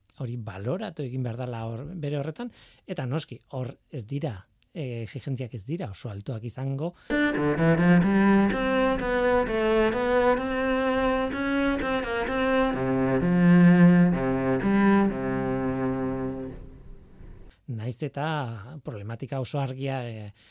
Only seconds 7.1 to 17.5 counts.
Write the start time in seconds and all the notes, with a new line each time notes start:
7.10 D4
7.36 D3
7.57 E3
7.77 F3
8.03 G3
8.52 C4
9.00 B3
9.47 A3
9.93 B3
10.37 C4
11.32 C#4
11.81 C4
12.03 A#3
12.27 C4
12.74 C3
13.20 F3
14.12 C3
14.62 G3
15.09 C3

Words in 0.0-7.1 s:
hori baloratu egin behar dela hor, bere horretan, eta noski, hor ez dira, e, exigentziak ez dira oso altuak izango,